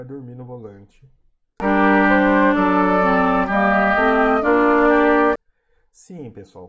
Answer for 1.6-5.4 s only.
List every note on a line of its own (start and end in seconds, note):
1.60 2.54 G3
1.60 3.01 D4
1.60 2.55 G4
1.60 2.07 A#4
2.09 2.53 C5
2.53 3.48 F#3
2.53 3.46 A4
2.53 3.46 D5
3.01 3.48 C4
3.46 3.95 G3
3.46 3.98 A#3
3.46 4.40 G4
3.46 4.42 D#5
3.95 4.42 A3
3.95 4.41 C4
4.41 5.36 A#3
4.41 5.35 D4
4.41 4.88 F4
4.41 5.36 D5
4.88 5.35 G4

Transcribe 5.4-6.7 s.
Sim, pessoal,